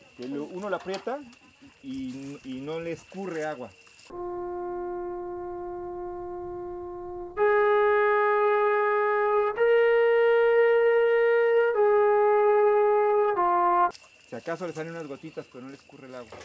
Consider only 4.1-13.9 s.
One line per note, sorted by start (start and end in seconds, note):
4.10 7.36 F4
7.36 9.54 G#4
9.56 11.74 A#4
11.74 13.35 G#4
13.35 13.90 F4